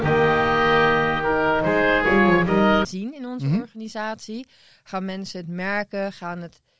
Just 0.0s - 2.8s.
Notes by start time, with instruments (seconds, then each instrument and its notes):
0.00 double bass D#3, horn A#3, oboe G4 D#5
1.23 horn D#4, oboe A#4
1.62 double bass G#3, oboe G#4 C5
2.04 double bass G3, horn F4, oboe C#5
2.26 double bass F3
2.45 double bass G3, horn D#4, oboe A#4 D#5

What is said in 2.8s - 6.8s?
zien in onze Mhm. organisatie, gaan mensen het merken, gaan het